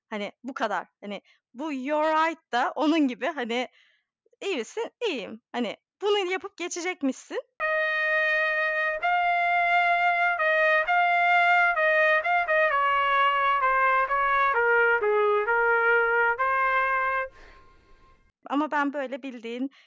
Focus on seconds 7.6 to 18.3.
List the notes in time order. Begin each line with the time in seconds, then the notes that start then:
7.60 D#5
9.01 F5
10.38 D#5
10.87 F5
11.75 D#5
12.23 F5
12.47 D#5
12.70 C#5
13.61 C5
14.08 C#5
14.54 A#4
15.01 G#4
15.46 A#4
16.38 C5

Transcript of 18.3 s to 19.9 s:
Ama ben böyle bildiğin